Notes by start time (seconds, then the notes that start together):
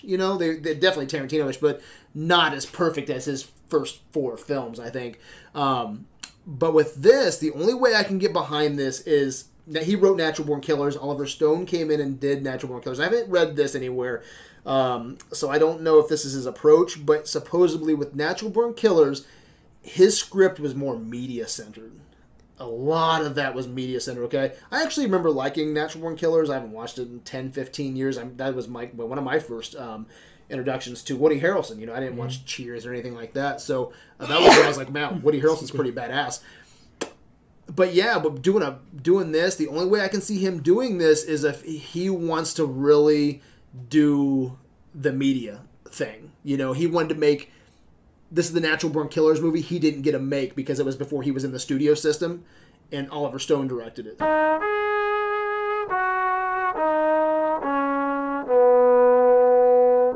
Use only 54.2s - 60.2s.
54.20 D#4
54.60 G#4
55.90 F#4
56.76 D#4
57.62 C#4
58.46 B3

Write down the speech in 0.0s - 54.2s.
You know, they they're definitely Tarantino ish, but not as perfect as his first four films. I think. Um, but with this, the only way I can get behind this is that he wrote Natural Born Killers. Oliver Stone came in and did Natural Born Killers. I haven't read this anywhere, um, so I don't know if this is his approach. But supposedly with Natural Born Killers, his script was more media centered. A lot of that was media centered. Okay, I actually remember liking Natural Born Killers. I haven't watched it in 10, 15 years. i that was my one of my first um, introductions to Woody Harrelson. You know, I didn't watch Cheers or anything like that. So uh, that was when I was like, man, Woody Harrelson's pretty badass. But yeah, but doing a doing this, the only way I can see him doing this is if he wants to really do the media thing. You know, he wanted to make this is the Natural Born Killers movie. He didn't get a make because it was before he was in the studio system, and Oliver Stone directed it.